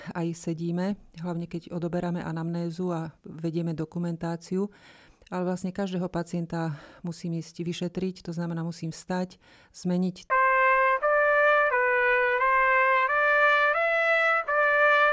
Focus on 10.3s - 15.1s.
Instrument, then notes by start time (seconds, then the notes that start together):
trumpet
10.30 C5
11.01 D5
11.71 B4
12.39 C5
13.08 D5
13.74 E5
14.47 D5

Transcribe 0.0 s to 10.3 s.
aj sedíme, hlavne keď odoberáme anamnézu a vedieme dokumentáciu. Ale vlastne každého pacienta musím ísť vyšetriť, to znamená musím vstať, zmeniť